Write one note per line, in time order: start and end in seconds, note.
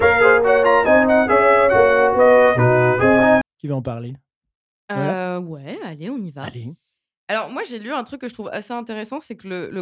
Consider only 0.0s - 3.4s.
0.00 0.85 A#3
0.00 0.20 A#4
0.00 0.20 C#5
0.00 0.43 F5
0.20 0.41 G#4
0.20 0.44 C5
0.44 0.63 F#4
0.44 0.84 C#5
0.44 0.65 F#5
0.63 0.84 F4
0.63 0.85 A#5
0.84 1.28 C4
0.84 1.27 D#4
0.84 1.27 D#5
0.84 1.06 G#5
1.08 1.28 F#5
1.27 1.72 C#4
1.27 1.70 G#4
1.27 2.15 C#5
1.27 1.69 E5
1.69 2.14 A#3
1.69 2.56 F#4
1.69 2.12 F#5
2.14 2.55 B3
2.14 2.58 B4
2.14 2.58 D#5
2.55 2.98 B2
2.55 2.98 D#4
2.55 3.00 F#4
2.55 3.00 B4
2.98 3.41 C4
2.98 3.19 G#4
2.98 3.41 D#5
2.98 3.41 G#5
3.21 3.41 D#4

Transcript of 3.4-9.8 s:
qui veut en parler? Voilà. Euh, ouais, allez, on y va. Allez. Alors, moi, j'ai lu un truc que je trouve assez intéressant, c'est que le, le